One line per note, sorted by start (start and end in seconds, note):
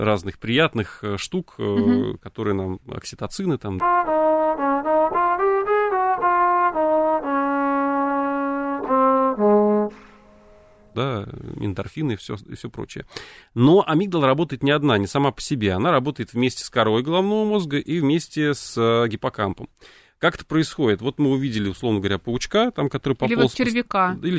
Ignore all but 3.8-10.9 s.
3.80 4.05 F4
4.05 4.57 D#4
4.57 4.84 C#4
4.84 5.11 D#4
5.13 5.38 F4
5.38 5.65 G4
5.66 5.91 G#4
5.91 6.18 F#4
6.21 6.73 F4
6.73 7.22 D#4
7.22 8.83 C#4
8.87 9.36 C4
9.36 9.90 G#3